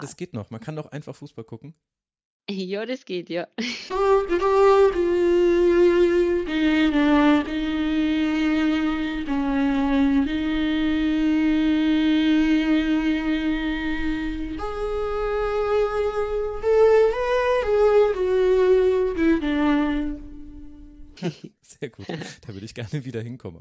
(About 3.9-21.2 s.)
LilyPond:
\new Staff \with { instrumentName = "viola" } { \time 4/4 \tempo 4 = 118 g'8. f'16 g'4 f'2~ | f'4 dis'4 d'4 dis'4~ | dis'2~ dis'8 cis'4.~ | cis'8 dis'2.~ dis'8~ |
dis'1~ | dis'4 gis'2.~ | gis'4 a'4 b'4 gis'4 | fis'2 e'8 d'4. | }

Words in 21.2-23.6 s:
Sehr gut. Da würde ich gerne wieder hinkommen.